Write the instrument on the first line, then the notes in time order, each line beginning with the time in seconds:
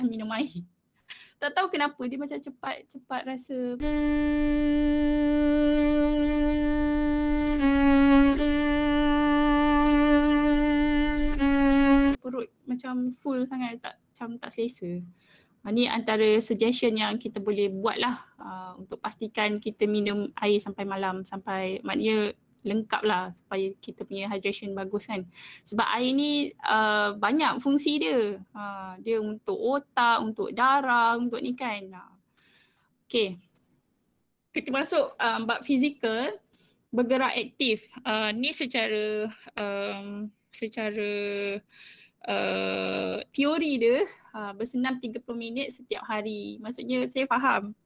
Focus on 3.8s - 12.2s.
viola
3.80 D4
7.59 C#4
8.38 D4
11.37 C#4